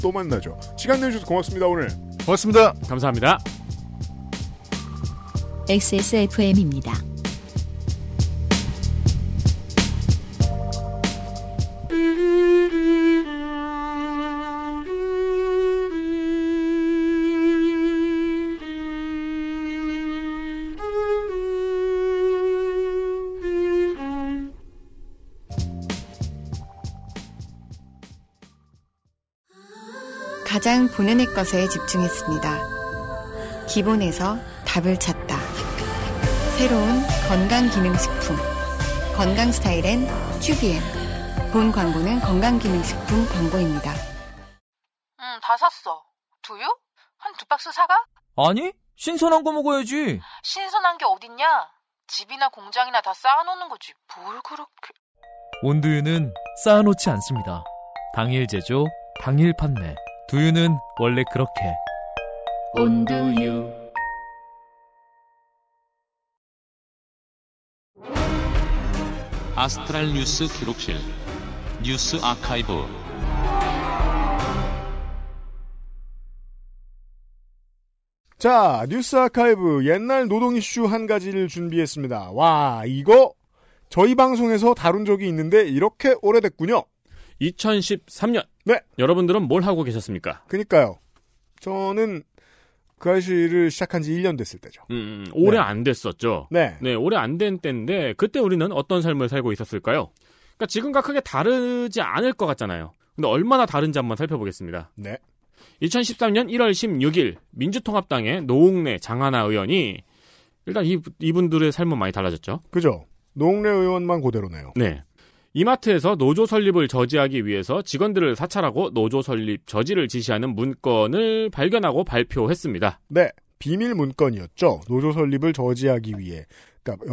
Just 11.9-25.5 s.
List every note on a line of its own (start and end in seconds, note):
11.90 12.16 E4
12.16 12.69 F4
12.70 13.24 E4
13.24 14.85 D4
14.86 15.90 F#4
15.90 18.58 E4
18.60 20.75 D#4
20.78 21.28 G#4
21.28 23.41 F#4
23.41 23.95 F4
23.96 24.49 C#4